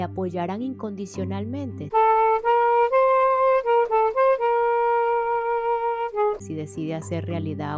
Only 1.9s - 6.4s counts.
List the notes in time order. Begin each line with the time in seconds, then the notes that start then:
1.92 A4
2.43 A#4
2.90 C5
3.63 A#4
3.88 A4
4.13 C5
4.38 A#4
6.11 G#4